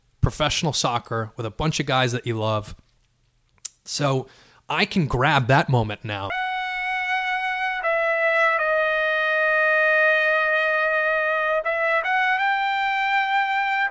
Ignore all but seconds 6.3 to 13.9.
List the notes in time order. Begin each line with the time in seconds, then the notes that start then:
6.30 F#5
7.83 E5
8.58 D#5
11.64 E5
12.04 F#5
12.38 G5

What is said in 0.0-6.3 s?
professional soccer with a bunch of guys that you love. So I can grab that moment now.